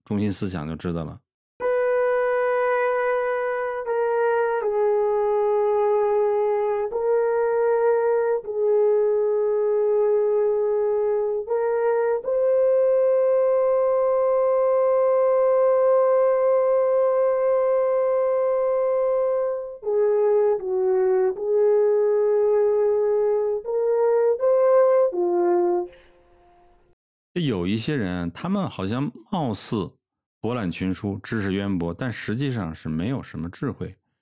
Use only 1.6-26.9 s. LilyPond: \new Staff \with { instrumentName = "horn" } { \time 4/4 \tempo 4 = 79 b'2. ais'4 | gis'2. ais'4~ | ais'4 gis'2.~ | gis'4 ais'4 c''2~ |
c''1~ | c''1 | gis'4 fis'4 gis'2~ | gis'4 ais'4 c''4 f'4 | }